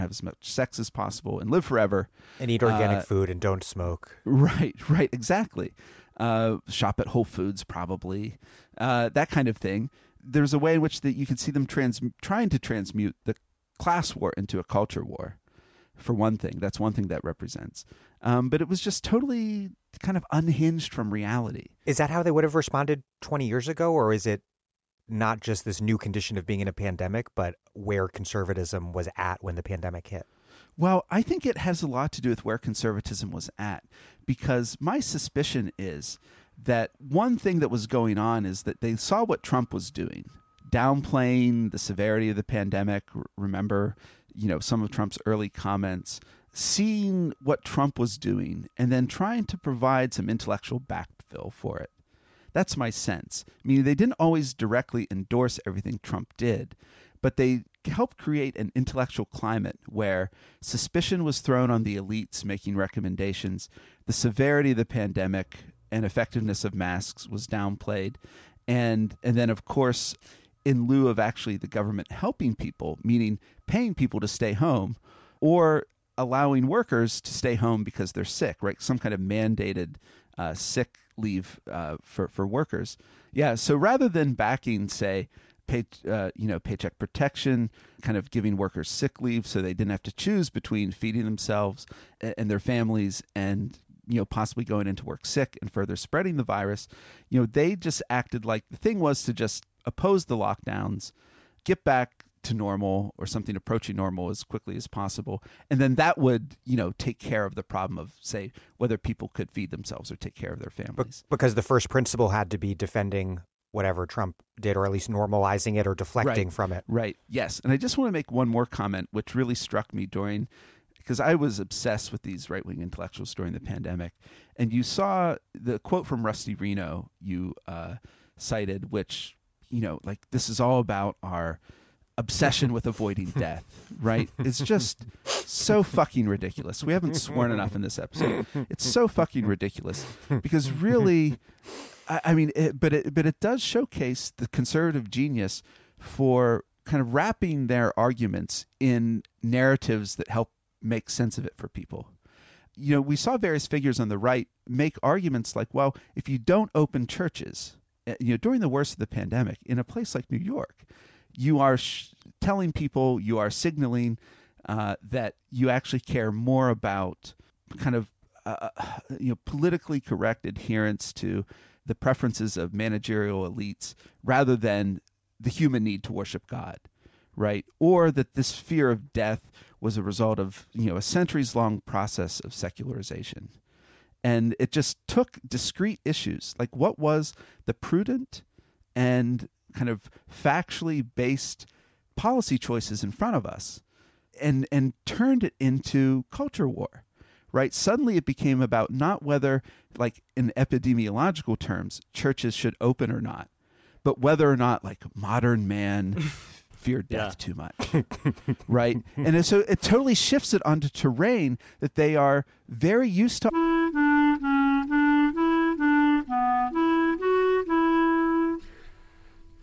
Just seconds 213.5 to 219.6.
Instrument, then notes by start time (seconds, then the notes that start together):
clarinet
213.50 E4
213.91 D4
214.38 C#4
214.87 D4
215.33 E4
215.76 D4
216.27 B3
216.71 E4
217.18 F#4
217.65 E4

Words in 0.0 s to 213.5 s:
to have as much sex as possible and live forever. And eat organic Uh, food and don't smoke. Right, right, exactly. Uh, shop at Whole Foods, probably uh, that kind of thing. There's a way in which that you can see them trans trying to transmute the class war into a culture war. For one thing, that's one thing that represents. Um, but it was just totally kind of unhinged from reality. Is that how they would have responded 20 years ago? Or is it not just this new condition of being in a pandemic, but where conservatism was at when the pandemic hit? Well, I think it has a lot to do with where conservatism was at because my suspicion is that one thing that was going on is that they saw what Trump was doing, downplaying the severity of the pandemic. Remember, you know, some of Trump's early comments, seeing what Trump was doing and then trying to provide some intellectual backfill for it. That's my sense. I mean, they didn't always directly endorse everything Trump did, but they helped create an intellectual climate where suspicion was thrown on the elites making recommendations, the severity of the pandemic and effectiveness of masks was downplayed, and and then of course, in lieu of actually the government helping people, meaning paying people to stay home, or allowing workers to stay home because they're sick, right? Some kind of mandated uh, sick leave uh, for for workers. Yeah. So rather than backing, say, pay, uh, you know, paycheck protection, kind of giving workers sick leave so they didn't have to choose between feeding themselves and, and their families and you know possibly going into work sick and further spreading the virus, you know, they just acted like the thing was to just oppose the lockdowns, get back to normal or something approaching normal as quickly as possible. And then that would you know take care of the problem of say whether people could feed themselves or take care of their families. because the first principle had to be defending whatever Trump did, or at least normalizing it or deflecting Right. from it. Right. Yes. And I just want to make one more comment, which really struck me during, because I was obsessed with these right wing intellectuals during the pandemic. And you saw the quote from Rusty Reno you uh, cited, which, you know, like this is all about our obsession with avoiding death, right? It's just so fucking ridiculous. We haven't sworn enough in this episode. It's so fucking ridiculous because really, I, I mean, it, but it but it does showcase the conservative genius for kind of wrapping their arguments in narratives that help make sense of it for people. You know, we saw various figures on the right make arguments like, well, if you don't open churches, uh, you know, during the worst of the pandemic in a place like New York, you are sh- telling people, you are signaling uh, that you actually care more about kind of uh, you know politically correct adherence to the preferences of managerial elites rather than the human need to worship God, right? Or that this fear of death was a result of you know a centuries long process of secularization. And it just took discrete issues like what was the prudent and kind of factually based policy choices in front of us and and turned it into culture war right? Suddenly it became about not whether like in epidemiological terms churches should open or not but whether or not like modern man feared death Yeah. too much right? And so it totally shifts it onto terrain that they are very used to